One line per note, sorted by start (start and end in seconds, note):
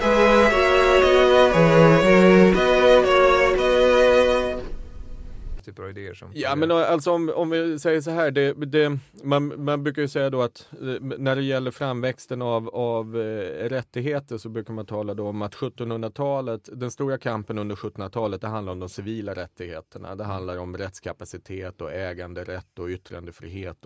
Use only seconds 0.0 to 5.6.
0.00 0.51 G#3
0.00 0.51 G#4
0.00 0.50 B4
0.00 1.01 E5
0.50 1.01 A#3
0.50 1.52 F#4
0.50 1.26 C#5
1.01 1.53 B3
1.01 1.51 D#5
1.27 2.03 B4
1.51 2.01 E3
1.51 2.03 G#4
1.51 2.53 C#5
2.01 2.52 F#3
2.01 4.60 F#4
2.01 2.53 A#4
2.53 3.04 B3
2.53 3.04 B4
2.53 3.03 D#5
3.03 3.55 A#3
3.03 3.54 C#5
3.03 3.56 C#5
3.56 4.58 B3
3.56 4.57 B4
3.56 4.60 D#5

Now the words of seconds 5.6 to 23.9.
typer av idéer som Ja men alltså om, om vi säger så här, det, det, man, man brukar ju säga då att eh, när det gäller framväxten av, av eh, rättigheter så brukar man tala då om att 1700-talet, den stora kampen under 1700-talet, det handlar om de civila rättigheterna. Det handlar om rättskapacitet och äganderätt och yttrandefrihet